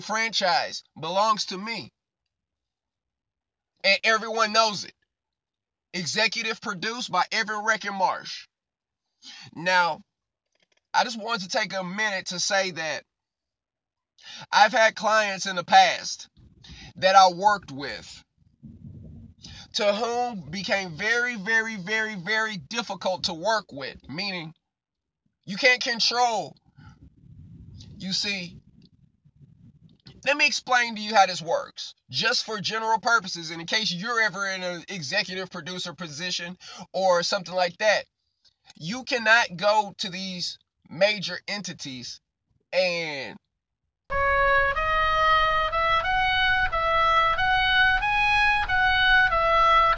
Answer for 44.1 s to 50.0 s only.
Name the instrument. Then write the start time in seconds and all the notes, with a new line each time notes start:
oboe
44.10 C#5
44.74 D#5
45.71 E5
46.03 F#5
46.71 E5
47.36 F#5
48.00 G#5
48.68 F#5
49.30 E5